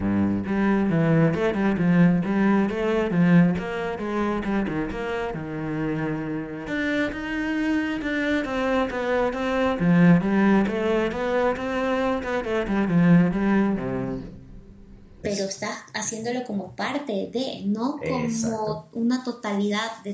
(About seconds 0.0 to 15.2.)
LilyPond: \new Staff \with { instrumentName = "cello" } { \time 4/4 \tempo 4 = 135 g,4 g4 e4 a8 g8 | f4 g4 a4 f4 | ais4 gis4 g8 dis8 ais4 | dis2. d'4 |
dis'2 d'4 c'4 | b4 c'4 f4 g4 | a4 b4 c'4. b8 | a8 g8 f4 g4 c4 | }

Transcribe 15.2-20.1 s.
Pero estás haciéndolo como parte de, no como Exacto. una totalidad de